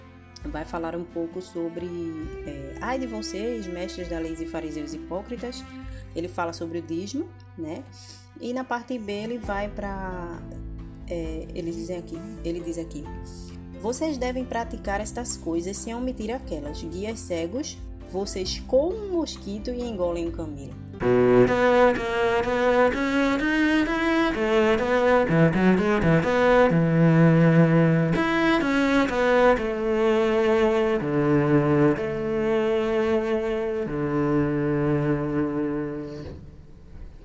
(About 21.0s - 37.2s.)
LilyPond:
\new Staff \with { instrumentName = "cello" } { \time 4/4 \tempo 4 = 126 b,4 b4 ais4 b4 | cis'4 dis'4 e'4 a4 | b4 e8 fis8 gis8 e8 b4 | e2. e'4 |
cis'4 b4 a2~ | a4 d2 a4~ | a2. d4~ | d1 | }